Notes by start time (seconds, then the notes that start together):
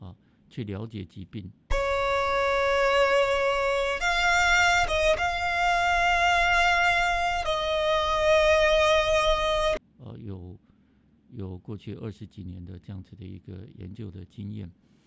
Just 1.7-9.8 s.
1.71 C#5
4.00 F5
4.87 D#5
5.17 F5
7.44 D#5